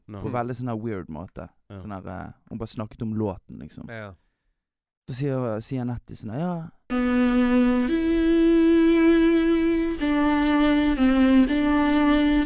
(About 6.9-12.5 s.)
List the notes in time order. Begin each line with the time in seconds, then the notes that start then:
6.90 B3
7.88 E4
10.00 D4
10.96 C4
11.48 D4